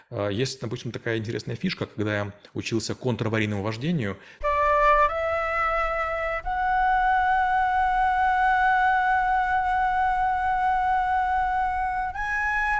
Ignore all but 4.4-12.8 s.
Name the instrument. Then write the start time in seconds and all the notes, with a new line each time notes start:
flute
4.42 D5
5.08 E5
6.43 F#5
12.14 G#5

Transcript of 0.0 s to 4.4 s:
Э, Есть, допустим, такая интересная фишка, когда я учился контраварийному вождению,